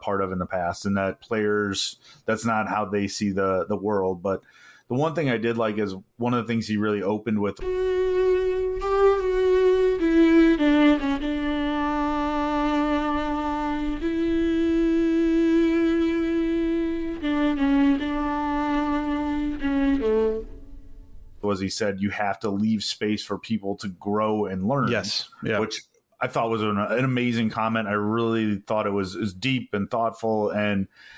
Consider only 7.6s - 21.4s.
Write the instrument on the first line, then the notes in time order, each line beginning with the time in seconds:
viola
7.62 F#4
8.80 G4
9.19 F#4
9.99 E4
10.58 D4
11.00 C#4
11.20 D4
14.01 E4
17.21 D4
17.57 C#4
17.99 D4
19.60 C#4
20.01 A3